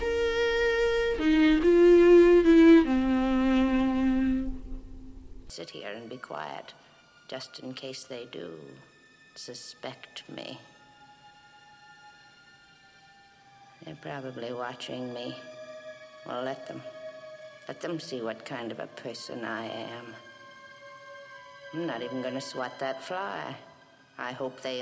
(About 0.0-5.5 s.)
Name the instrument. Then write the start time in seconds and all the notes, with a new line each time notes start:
viola
0.00 A#4
1.18 D#4
1.63 F4
2.44 E4
2.84 C4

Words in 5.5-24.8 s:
sit here and be quiet, just in case they do suspect me. They're probably watching me. Well, let them. Let them see what kind of a person I am. I'm not even going to swat that fly. I hope they